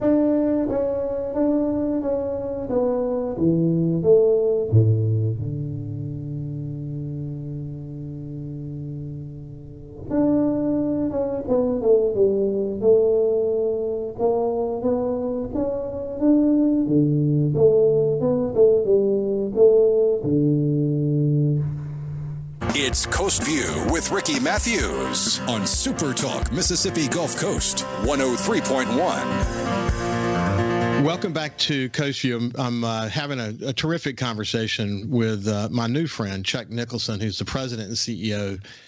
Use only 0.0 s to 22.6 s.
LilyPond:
\new Staff \with { instrumentName = "tuba" } { \time 4/4 \tempo 4 = 89 d'4 cis'4 d'4 cis'4 | b4 e4 a4 a,4 | d1~ | d2. d'4~ |
d'8 cis'8 b8 a8 g4 a4~ | a4 ais4 b4 cis'4 | d'4 d4 a4 b8 a8 | g4 a4 d2 | }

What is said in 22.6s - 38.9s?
It's Coast View with Ricky Matthews on Super Talk Mississippi Gulf Coast 103.1. Welcome back to View. I'm, I'm uh, having a, a, terrific conversation with uh, my new friend, Chuck Nicholson, who's the president and CEO